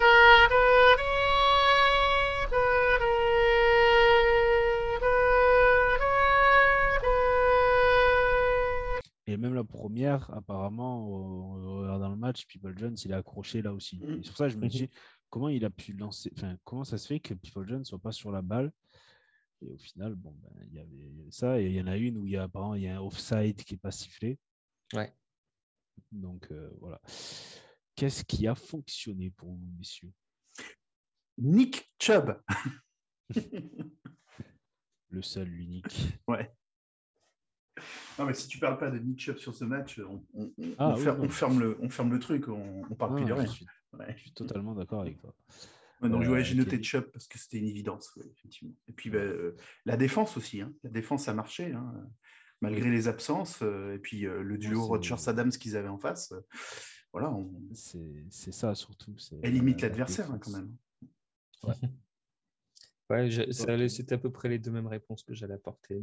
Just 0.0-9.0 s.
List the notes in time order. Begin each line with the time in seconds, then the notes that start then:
0.00 A#4
0.50 B4
0.97 C#5
2.51 B4
2.99 A#4
5.01 B4
5.99 C#5
7.02 B4